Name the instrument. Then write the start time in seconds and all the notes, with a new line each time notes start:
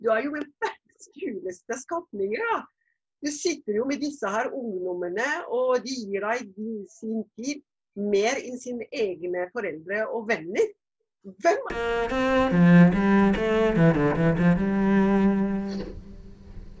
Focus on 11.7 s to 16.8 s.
cello
11.70 A#3
12.10 C4
12.51 F3
12.93 G3
13.36 A3
13.76 E3
13.95 D3
14.16 E3
14.38 F3
14.56 G3